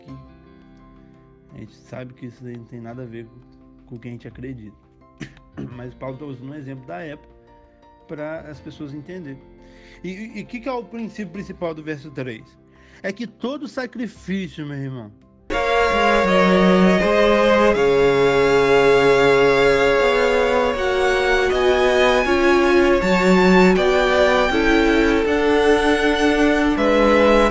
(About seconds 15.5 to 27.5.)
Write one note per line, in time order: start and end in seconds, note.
15.50 15.90 A#3
15.50 16.99 A#4
15.50 17.00 C#5
15.50 16.27 F5
15.91 16.23 G#3
16.23 16.98 F#3
16.23 17.73 D#5
16.99 17.75 G#3
16.99 20.74 G#4
16.99 17.75 C5
17.73 20.00 C#3
17.73 21.49 C#5
17.73 20.73 F5
20.00 20.74 B3
20.74 21.49 A#3
20.74 22.26 F#4
20.74 21.52 F#5
21.49 22.25 B3
21.49 22.24 D#5
21.49 23.01 G#5
22.24 23.00 C#4
22.24 23.01 F4
22.24 23.74 C#5
23.01 23.76 F#3
23.01 24.51 F#4
23.01 23.75 A5
23.75 24.49 B3
23.75 24.51 D5
23.75 25.25 G5
24.49 25.24 C#4
24.49 25.26 E4
24.49 26.76 A4
25.25 26.75 D4
25.25 27.50 D4
25.25 26.77 F#5
26.76 27.50 G#3
26.76 27.50 B4
26.76 27.50 E5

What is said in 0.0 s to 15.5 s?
Que a gente sabe que isso não tem nada a ver com o que a gente acredita. Mas Paulo está usando um exemplo da época para as pessoas entenderem. E o que, que é o princípio principal do verso 3? É que todo sacrifício, meu irmão,